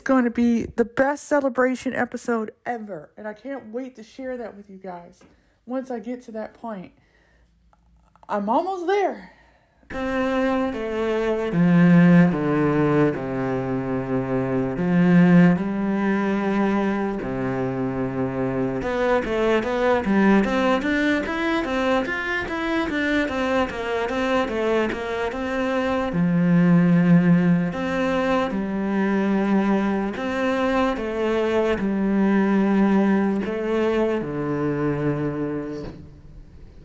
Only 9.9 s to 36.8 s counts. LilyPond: \new Staff \with { instrumentName = "cello" } { \time 4/4 \tempo 4 = 74 c'4 a4 f4 d4 | c2 f4 g4~ | g4 c2 b8 a8 | b8 g8 c'8 d'8 e'8 c'8 f'8 e'8 |
d'8 c'8 ais8 c'8 a8 ais8 c'4 | f2 c'4 g4~ | g4 c'4 a4 g4~ | g4 a4 d2 | }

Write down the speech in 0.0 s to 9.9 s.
going to be the best celebration episode ever. And I can't wait to share that with you guys once I get to that point. I'm almost there.